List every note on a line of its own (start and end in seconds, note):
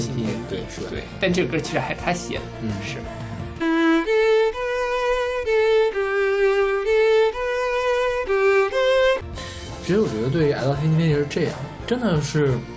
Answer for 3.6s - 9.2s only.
3.60 4.05 E4
4.05 4.52 A4
4.53 5.45 B4
5.45 5.91 A4
5.93 6.85 G4
6.85 7.31 A4
7.33 8.26 B4
8.27 8.71 G4
8.71 9.18 C5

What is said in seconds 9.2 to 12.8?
其实我觉得对于挨到天天地是这样，真的是